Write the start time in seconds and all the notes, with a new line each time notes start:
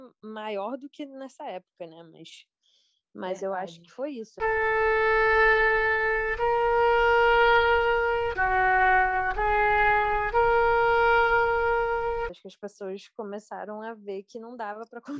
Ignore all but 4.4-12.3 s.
4.40 A4
6.38 A#4
8.35 F#4
9.36 G#4
10.32 A#4